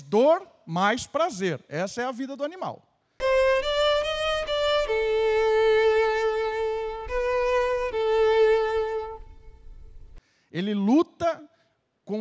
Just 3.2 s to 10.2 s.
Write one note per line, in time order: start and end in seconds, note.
3.20 3.62 C5
3.62 4.03 D5
4.03 4.45 D#5
4.46 4.87 D5
4.87 7.07 A4
7.08 7.91 B4
7.91 9.17 A4